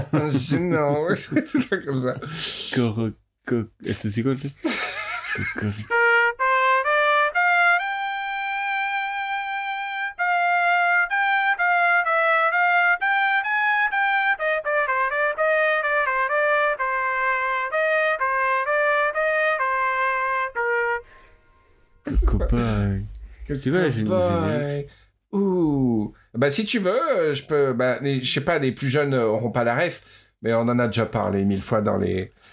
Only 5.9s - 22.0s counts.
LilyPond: \new Staff \with { instrumentName = "trumpet" } { \time 4/4 \tempo 4 = 127 ais'4 c''4 d''4 f''4 | g''1~ | g''4 f''2 g''4 | f''4 e''4 f''4 g''4 |
gis''4 g''4 dis''8 d''8 c''8 d''8 | dis''4 d''8 c''8 d''4 c''4~ | c''4 dis''4 c''4 d''4 | dis''4 c''2 ais'4 | }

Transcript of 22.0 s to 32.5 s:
co- Copain. C'est quoi la gén- Bye. Ouh. Bah, si tu veux, euh, je peux, bah, je sais pas, les plus jeunes euh, auront pas la ref, mais on en a déjà parlé mille fois dans les,